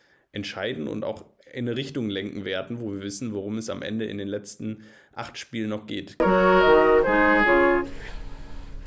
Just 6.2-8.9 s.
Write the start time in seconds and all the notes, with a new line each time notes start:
6.20 F#3 F#4 A#4 C#5
6.60 D#3 D#5
7.02 G#3 D#4 G#4 C5
7.43 C#3 F4 C#5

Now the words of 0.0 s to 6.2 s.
entscheiden und auch in eine Richtung lenken werden, wo wir wissen, worum es am Ende in den letzten acht Spielen noch geht.